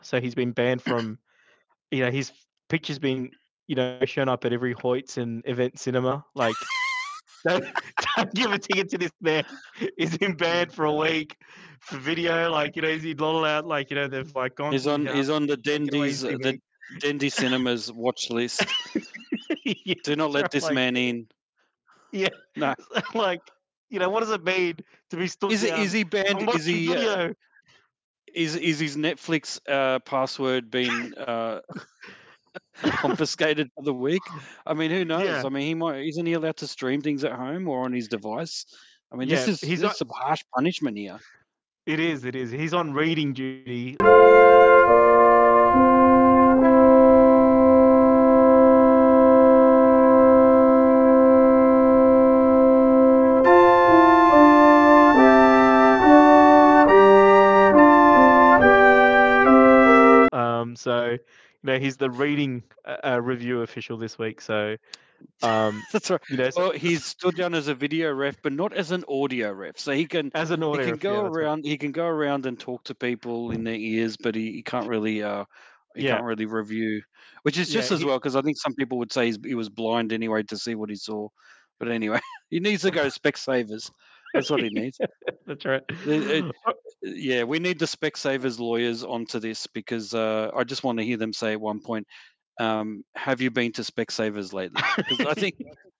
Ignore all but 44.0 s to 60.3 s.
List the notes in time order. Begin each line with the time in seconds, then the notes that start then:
44.00 A3 F4 C5 F5
44.86 A#3 D5 G5
45.72 C4 C5
46.60 E4
53.44 F4 A5
53.88 E4
54.28 D4 D5
55.13 C4 G4 E5
56.00 D4 F#4 D5
56.87 G3 G4 A#5
57.71 D4 F4 A5
58.14 C4
58.59 B3 G4 G5
59.44 C4 C5 E5
59.85 A#4